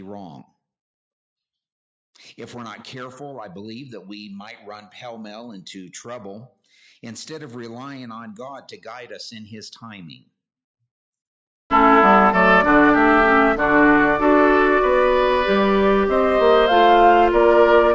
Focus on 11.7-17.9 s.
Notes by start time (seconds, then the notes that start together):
11.70 A3 C#4 E4 A4
12.01 G3 B3
12.32 F#3 A3 A4 D5
12.63 D3 D4 F#4
12.92 A3 G4 E5
13.23 C#4
13.55 D3 D4 F#4 D5
14.18 D4 F#4 A4
14.82 B3 B4
15.43 G3 G4
16.08 C4 C5 D#5
16.39 A#3
16.66 A3 F4 F5
17.32 A#3 A#4 D5